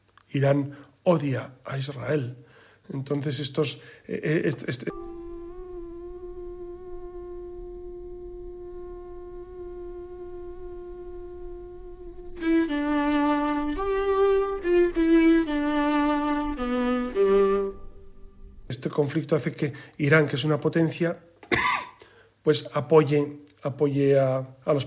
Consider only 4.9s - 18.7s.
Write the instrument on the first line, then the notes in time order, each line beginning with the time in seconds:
viola
4.90 F4
12.41 E4
12.68 D4
13.76 G4
14.63 F4
14.95 E4
15.46 D4
16.57 B3
17.14 G3